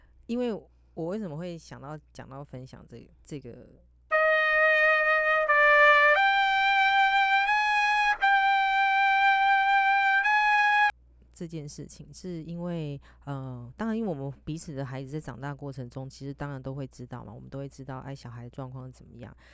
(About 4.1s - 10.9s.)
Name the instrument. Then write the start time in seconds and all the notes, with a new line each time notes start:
trumpet
4.11 D#5
5.47 D5
6.15 G5
7.46 G#5
8.21 G5
10.23 G#5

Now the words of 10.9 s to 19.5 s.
这件事情，是因为呃，当然因为我们彼此的孩子在长大过程中，其实当然都会知道嘛，我们都会知道，哎，小孩的状况怎么样。